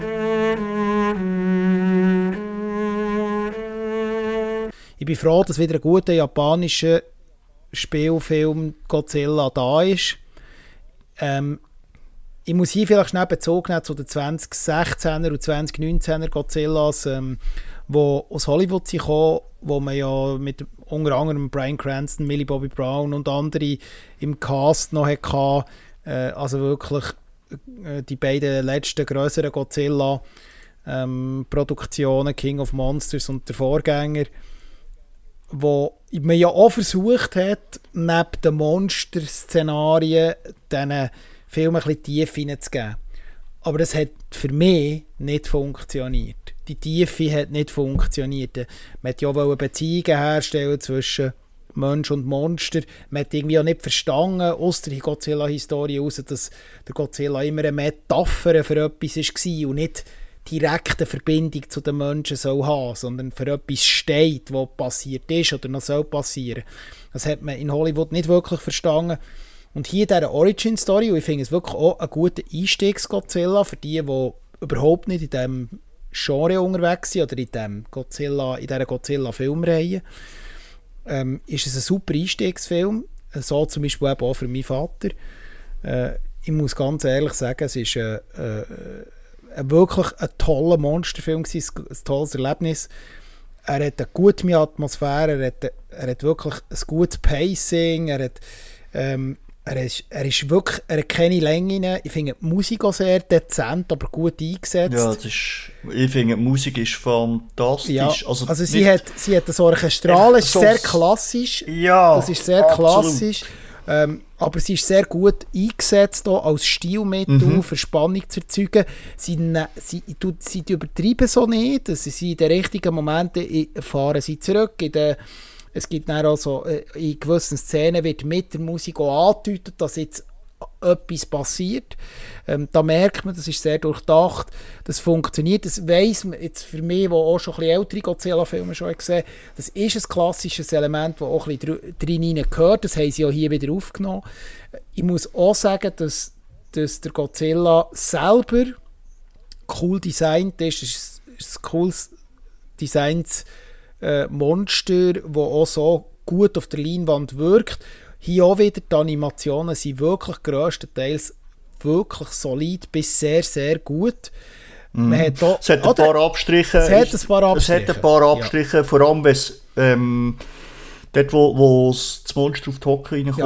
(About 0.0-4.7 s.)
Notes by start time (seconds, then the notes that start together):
0.00 A3
0.57 G#3
1.15 F#3
2.34 G#3
3.51 A3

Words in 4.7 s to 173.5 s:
Ich bin froh, dass wieder ein guter japanischer Spielfilm Godzilla da ist. Ähm, ich muss hier vielleicht schnell Bezug nehmen zu den 2016er und 2019er Godzillas, ähm, aus Hollywood sind gekommen, wo man ja mit unter anderem Brian Cranston, Millie Bobby Brown und andere im Cast noch hatte. Äh, also wirklich äh, die beiden letzten größeren Godzilla-Produktionen, ähm, King of Monsters und der Vorgänger, wo man ja auch versucht hat, neben den Monster-Szenarien diesen Film bisschen Tiefe hineinzugeben. Aber das hat für mich nicht funktioniert. Die Tiefe hat nicht funktioniert. Man wollte ja Beziehungen herstellen zwischen Mensch und Monster. Man hat irgendwie auch nicht verstanden, aus der Godzilla-Historie heraus, dass der Godzilla immer eine Metapher für etwas war und nicht direkt eine Verbindung zu den Menschen soll haben, sondern für etwas steht, was passiert ist oder noch soll passieren. Das hat man in Hollywood nicht wirklich verstanden. Und hier diese Origin-Story, und ich finde es wirklich auch ein guter Einstiegs-Godzilla für die, die überhaupt nicht in diesem Genre unterwegs sind oder in, dem Godzilla, in dieser Godzilla-Filmreihe, ähm, ist es ein super Einstiegsfilm. So zum Beispiel auch für meinen Vater. Äh, ich muss ganz ehrlich sagen, es ist äh, äh, wirklich ein toller Monsterfilm, gewesen, ein tolles Erlebnis. Er hat eine gute Atmosphäre, er hat, er hat wirklich ein gutes Pacing, er hat, ähm, er ist, er ist wirklich, er hat keine Länge. Ich finde die Musik auch sehr dezent, aber gut eingesetzt. Ja, das ist, ich finde die Musik ist fantastisch. Ja, also, also sie, hat, sie hat das Orchestral, ist sehr klassisch. Ja, Das ist sehr absolut. klassisch. Ähm, aber sie ist sehr gut eingesetzt auch als Stilmittel, mhm. für Spannung zu erzeugen. Sie, ne, sie, sie, sie übertreiben so nicht. Sie sind in den richtigen Momenten fahren sie zurück. In den, es gibt dann also, äh, in gewissen Szenen wird mit der Musik auch angedeutet, dass jetzt etwas passiert. Ähm, da merkt man, das ist sehr durchdacht, das funktioniert, das weiss man jetzt für mich, wo auch schon ein ältere Godzilla-Filme schon gesehen das ist ein klassisches Element, das auch ein bisschen drin gehört, das haben sie auch hier wieder aufgenommen. Ich muss auch sagen, dass, dass der Godzilla selber cool designt ist, es ist ein cooles Designs äh, Monster, das auch so gut auf der Leinwand wirkt hier auch wieder, die Animationen sind wirklich grösstenteils wirklich solid bis sehr, sehr gut. Mm. Man hat da, es hat ein paar Abstriche. Es hat ein paar Abstriche. Es hat ein paar Abstriche, ja. vor allem wenn es ähm, dort, wo, wo das Monster auf die Hocke reinkommt ja.